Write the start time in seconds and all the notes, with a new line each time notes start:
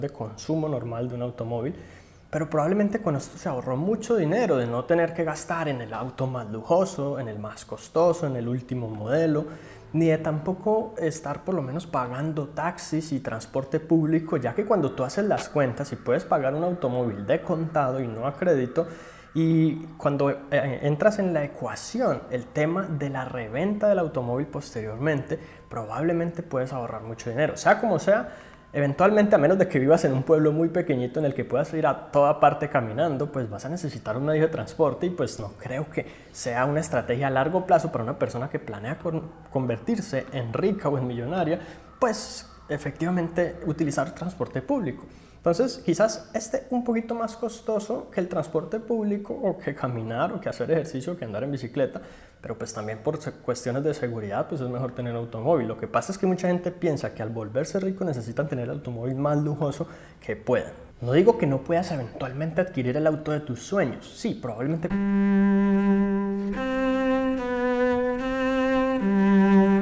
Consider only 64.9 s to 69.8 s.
64.90 G3
66.56 C4
67.38 B3
68.19 C4
69.00 G3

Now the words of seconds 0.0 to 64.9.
de consumo normal de un automóvil. Pero probablemente con esto se ahorró mucho dinero de no tener que gastar en el auto más lujoso, en el más costoso, en el último modelo, ni de tampoco estar por lo menos pagando taxis y transporte público, ya que cuando tú haces las cuentas y puedes pagar un automóvil de contado y no a crédito, y cuando eh, entras en la ecuación el tema de la reventa del automóvil posteriormente, probablemente puedes ahorrar mucho dinero. Sea como sea, Eventualmente, a menos de que vivas en un pueblo muy pequeñito en el que puedas ir a toda parte caminando, pues vas a necesitar un medio de transporte y pues no creo que sea una estrategia a largo plazo para una persona que planea convertirse en rica o en millonaria, pues efectivamente utilizar transporte público. Entonces, quizás esté un poquito más costoso que el transporte público o que caminar o que hacer ejercicio o que andar en bicicleta, pero pues también por cuestiones de seguridad, pues es mejor tener automóvil. Lo que pasa es que mucha gente piensa que al volverse rico necesitan tener el automóvil más lujoso que puedan. No digo que no puedas eventualmente adquirir el auto de tus sueños. Sí, probablemente